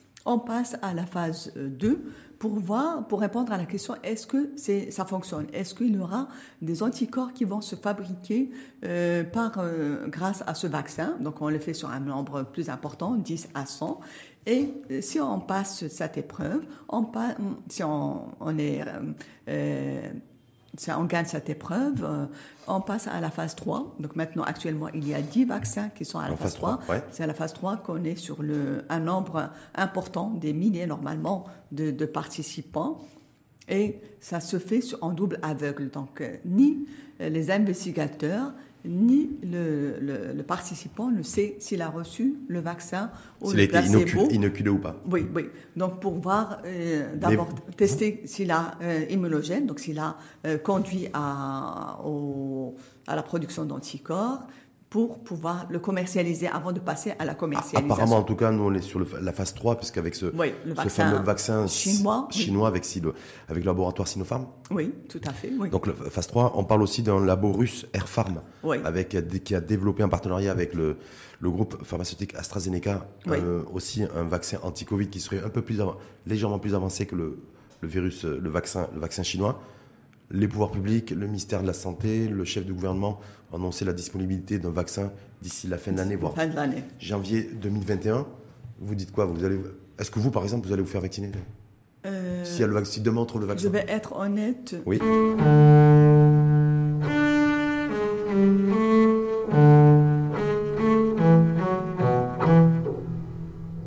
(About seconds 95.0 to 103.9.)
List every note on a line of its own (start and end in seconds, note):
95.00 95.39 A3
95.39 97.05 D3
97.07 97.89 D4
97.89 98.30 G#3
98.30 98.71 G3
98.71 99.52 A3
99.52 100.35 D3
100.37 100.78 G#3
100.79 101.18 A3
101.18 101.59 E3
101.59 102.00 F#3
102.00 102.42 B2
102.44 102.86 E3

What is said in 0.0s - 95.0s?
on passe à la phase 2 euh, pour voir, pour répondre à la question est-ce que c'est ça fonctionne? Est-ce qu'il y aura des anticorps qui vont se fabriquer euh, par euh, grâce à ce vaccin? Donc on le fait sur un nombre plus important, 10 à 100. Et si on passe cette épreuve, on passe, si on, est on gagne cette épreuve, euh, on passe à la phase 3. Donc maintenant, actuellement, il y a 10 vaccins qui sont à la phase, 3. C'est à la phase 3 qu'on est sur le, un nombre important, des milliers normalement, de, de participants. Et ça se fait en double aveugle. Donc, euh, ni les investigateurs, ni le, le, le, participant ne sait s'il a reçu le vaccin ou le. S'il a été inoculé, ou pas. Oui, oui. Donc pour voir, euh, d'abord tester s'il a euh, immunogène, donc s'il a euh, conduit à, au, à la production d'anticorps, pour pouvoir le commercialiser avant de passer à la commercialisation. Apparemment, en tout cas, nous, on est sur le, la phase 3, puisqu'avec ce, ce fameux vaccin chinois, chinois avec, avec le laboratoire Sinopharm. Oui, tout à fait. Oui. Donc, le phase 3, on parle aussi d'un labo russe, Airpharm, avec, qui a développé un partenariat avec le, le groupe pharmaceutique AstraZeneca, euh, aussi un vaccin anti-Covid qui serait un peu plus, légèrement plus avancé que le, le virus, le vaccin, le vaccin chinois les pouvoirs publics, le ministère de la Santé, le chef du gouvernement ont annoncé la disponibilité d'un vaccin d'ici la fin de l'année, voire fin de l'année. janvier 2021. Vous dites quoi? Vous allez Est-ce que vous, par exemple, vous allez vous faire vacciner? Euh, si, demain on trouve le vaccin. Je vais être honnête. Oui.